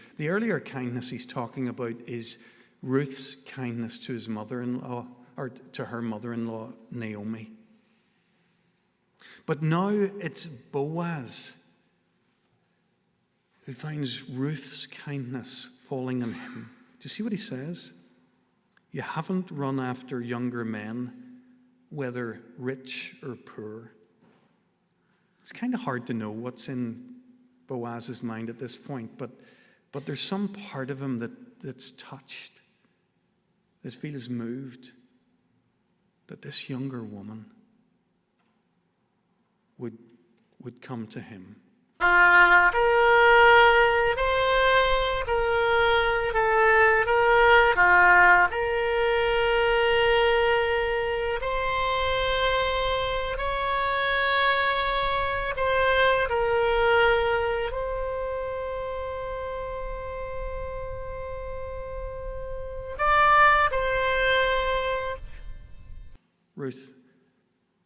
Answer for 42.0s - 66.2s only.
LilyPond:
\new Staff \with { instrumentName = "oboe" } { \time 4/4 \tempo 4 = 83 f'4 ais'2 c''4~ | c''8 ais'4. a'4 ais'4 | f'4 ais'2.~ | ais'4 c''2~ c''8. cis''16~ |
cis''2~ cis''8. c''4 ais'16~ | ais'4.~ ais'16 c''2~ c''16~ | c''1~ | c''4 d''4 c''2 | }